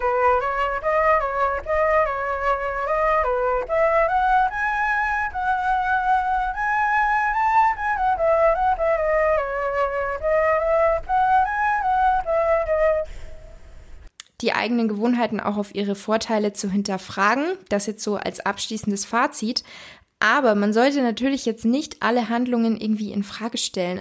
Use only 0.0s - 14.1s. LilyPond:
\new Staff \with { instrumentName = "flute" } { \time 4/4 \tempo 4 = 147 b'4 cis''4 dis''4 cis''4 | dis''4 cis''2 dis''4 | b'4 e''4 fis''4 gis''4~ | gis''4 fis''2. |
gis''2 a''4 gis''8 fis''8 | e''4 fis''8 e''8 dis''4 cis''4~ | cis''4 dis''4 e''4 fis''4 | gis''4 fis''4 e''4 dis''4 | }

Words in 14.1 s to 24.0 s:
die eigenen Gewohnheiten auch auf ihre Vorteile zu hinterfragen. Das jetzt so als abschließendes Fazit. Aber man sollte natürlich jetzt nicht alle Handlungen irgendwie in Frage stellen.